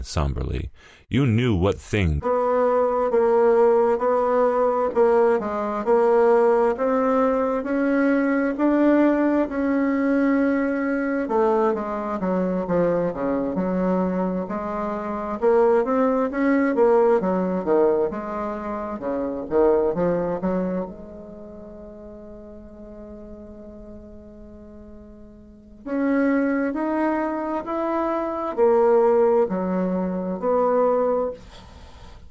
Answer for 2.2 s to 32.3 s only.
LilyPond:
\new Staff \with { instrumentName = "bassoon" } { \time 4/4 \tempo 4 = 66 b4 ais4 b4 ais8 gis8 | ais4 c'4 cis'4 d'4 | cis'2 a8 gis8 fis8 f8 | cis8 fis4 gis4 ais8 c'8 cis'8 |
ais8 fis8 dis8 gis4 cis8 dis8 f8 | fis8 gis2.~ gis8~ | gis2 cis'4 dis'4 | e'4 ais4 fis4 b4 | }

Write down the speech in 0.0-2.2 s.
somberly, you knew what thing